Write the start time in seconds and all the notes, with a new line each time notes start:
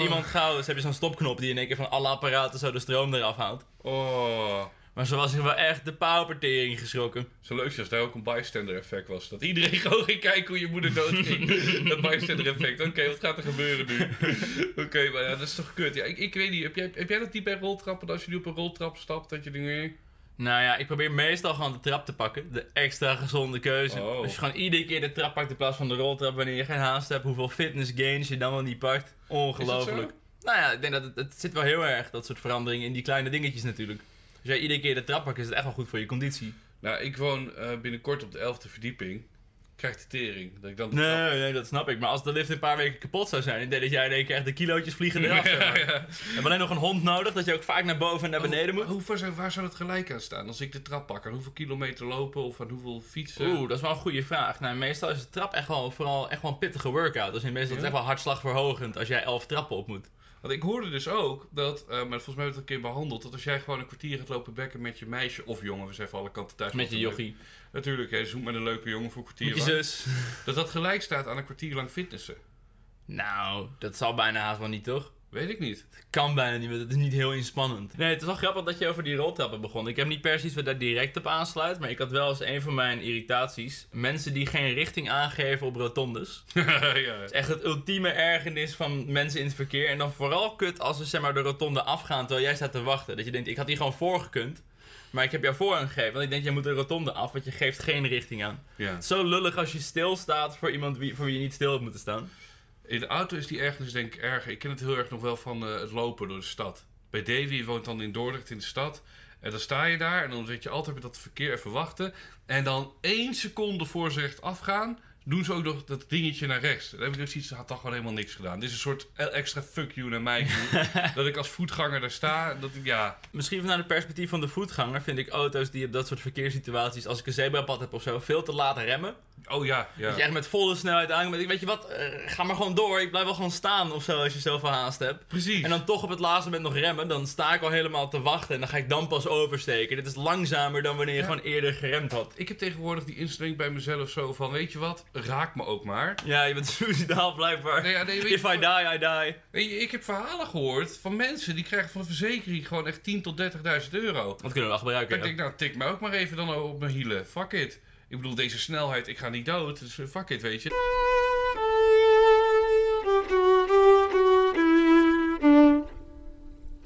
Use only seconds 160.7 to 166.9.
160.70 B4
161.55 A4
163.03 G4
163.29 F#4
163.68 G4
164.12 F#4
164.55 E4
165.39 D4